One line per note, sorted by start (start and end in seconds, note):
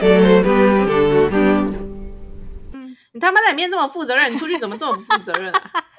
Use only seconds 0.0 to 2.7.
0.00 0.43 F#3
0.00 0.43 A3
0.00 0.43 A4
0.00 0.21 D5
0.22 0.43 C5
0.43 0.85 G3
0.43 0.75 B3
0.43 1.07 G4
0.43 0.86 B4
0.77 0.88 C4
0.85 1.28 D3
0.85 1.09 D4
0.85 1.29 A4
1.10 1.31 A3
1.10 1.31 F#4
1.30 1.72 G3
1.30 1.73 B3
1.30 1.74 D4
1.30 1.73 G4